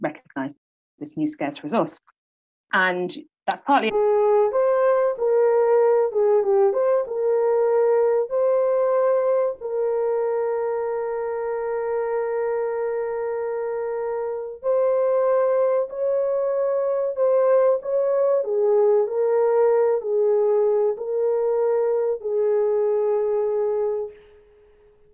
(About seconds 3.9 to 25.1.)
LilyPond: \new Staff \with { instrumentName = "horn" } { \time 4/4 \tempo 4 = 95 gis'4 c''4 ais'4. gis'8 | g'8 c''8 ais'2 c''4~ | c''4 ais'2.~ | ais'1~ |
ais'4 c''2 cis''4~ | cis''4 c''4 cis''4 gis'4 | ais'4. gis'4. ais'4~ | ais'4 gis'2. | }